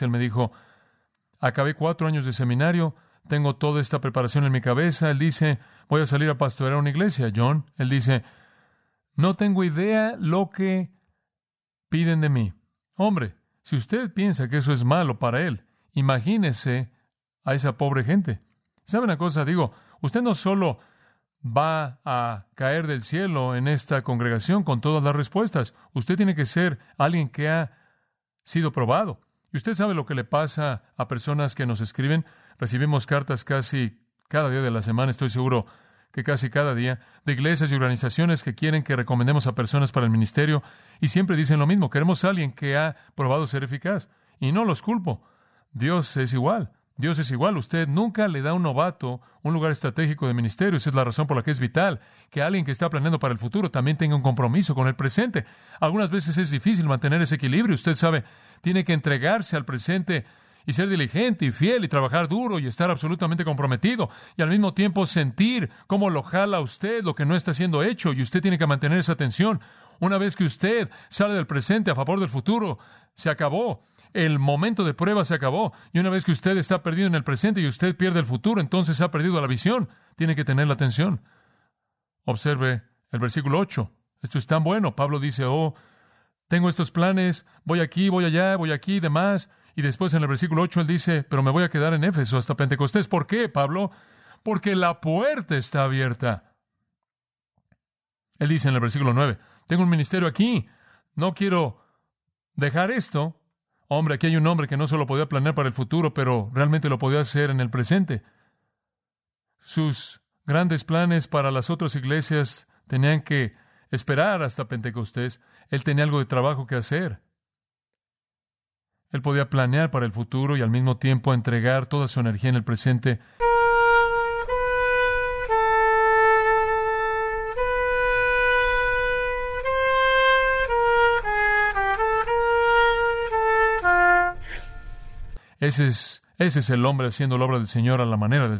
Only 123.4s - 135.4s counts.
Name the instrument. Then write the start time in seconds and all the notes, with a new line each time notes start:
oboe
123.40 A#4
124.47 B4
125.48 A4
127.56 B4
129.64 C5
130.68 A#4
131.23 G#4
131.74 G4
131.97 A4
132.26 A#4
133.30 A4
133.82 F4